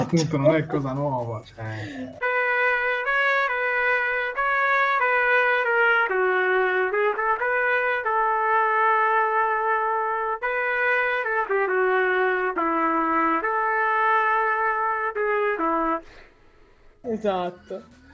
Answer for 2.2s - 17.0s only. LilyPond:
\new Staff \with { instrumentName = "trumpet" } { \time 4/4 \tempo 4 = 139 b'2 cis''4 b'4~ | b'4 cis''4. b'4. | ais'4 fis'2 gis'8 a'8 | b'4. a'2~ a'8~ |
a'2. b'4~ | b'4 a'8 g'8 fis'2 | e'2 a'2~ | a'2 gis'4 e'4 | }